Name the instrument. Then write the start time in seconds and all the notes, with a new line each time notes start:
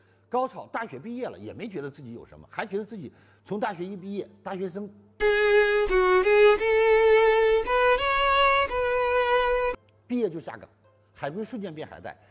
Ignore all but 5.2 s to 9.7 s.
violin
5.20 G#4
5.89 F#4
6.23 G#4
6.59 A4
7.66 B4
7.98 C#5
8.69 B4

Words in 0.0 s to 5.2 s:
高考大学毕业了也没觉得自己有什么，还觉得自己从大学一毕业，大学生